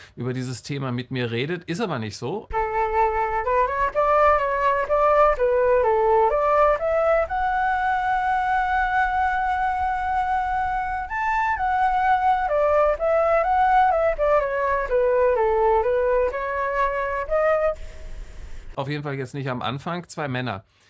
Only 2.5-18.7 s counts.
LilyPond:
\new Staff \with { instrumentName = "flute" } { \time 4/4 \tempo 4 = 126 a'2 b'8 cis''8 d''4 | cis''4 d''4 b'4 a'4 | d''4 e''4 fis''2~ | fis''1~ |
fis''2 a''4 fis''4~ | fis''4 d''4 e''4 fis''4 | e''8 d''8 cis''4 b'4 a'4 | b'4 cis''2 dis''4 | }